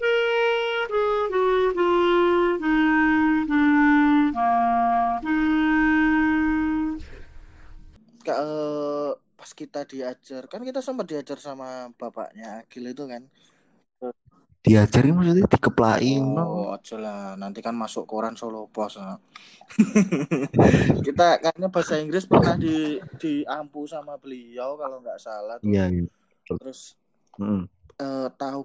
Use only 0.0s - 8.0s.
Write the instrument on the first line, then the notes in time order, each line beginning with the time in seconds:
clarinet
0.00 A#4
0.89 G#4
1.29 F#4
1.74 F4
2.58 D#4
3.46 D4
4.32 A#3
5.23 D#4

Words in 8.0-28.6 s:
ke- eh, pas kita diajar kan kita sempat diajar sama bapaknya Agil itu kan Diajarin maksudnya dikeplain. oh aja lah nanti kan masuk koran Solo Pos nah. kita kayaknya bahasa Inggris pernah di diampu sama beliau kalau nggak salah tuh Iya, iya. terus Mm. eh, tahu